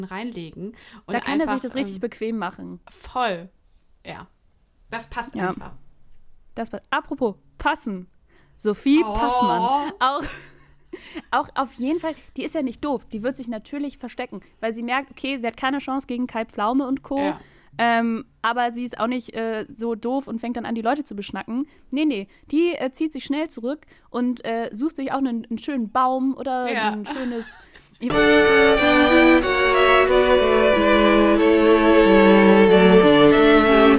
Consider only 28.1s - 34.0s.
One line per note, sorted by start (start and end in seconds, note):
28.10 28.46 D4
28.10 28.78 A4
28.10 29.40 D5
28.10 28.75 F#5
28.47 28.78 C#4
28.75 29.43 B3
28.75 29.09 D4
28.75 29.41 G5
29.09 29.41 E4
29.41 30.07 A#3
29.41 30.72 F#4
29.41 30.06 C#5
29.41 29.74 F#5
29.74 30.06 E5
30.07 30.39 B3
30.07 31.36 B4
30.07 31.38 D5
30.39 30.72 A3
30.74 31.39 G#3
30.74 32.69 E4
31.36 32.04 A3
31.36 33.64 A4
31.36 32.69 C#5
32.04 32.67 G3
32.67 33.00 F#3
32.67 33.02 A3
32.67 33.31 D5
33.03 33.35 D3
33.03 33.65 D4
33.31 33.98 A3
33.31 33.96 E5
33.65 33.98 C#4
33.65 33.98 G4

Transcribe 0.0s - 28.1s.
reinlegen. Und Da kann er sich einfach, das richtig ähm, bequem machen. voll. Ja. Das passt Ja. einfach. Das war, apropos, passen. Sophie Oh. Passmann. Auch, auch auf jeden Fall, die ist ja nicht doof. Die wird sich natürlich verstecken, weil sie merkt, okay, sie hat keine Chance gegen Kai Pflaume und Co. Ja. Ähm, aber sie ist auch nicht äh, so doof und fängt dann an, die Leute zu beschnacken. Nee, nee, die äh, zieht sich schnell zurück und äh, sucht sich auch einen, einen schönen Baum oder Ja. ein schönes, ich